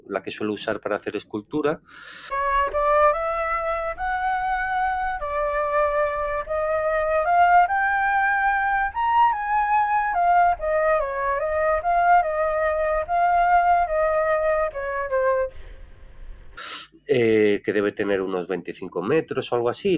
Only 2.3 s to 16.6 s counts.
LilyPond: \new Staff \with { instrumentName = "flute" } { \time 4/4 \tempo 4 = 145 cis''4 d''4 e''2 | fis''2. d''4~ | d''2 dis''2 | f''4 g''2. |
ais''4 gis''2 f''4 | dis''4 cis''4 dis''4 f''4 | dis''2 f''2 | dis''2 cis''4 c''4 | }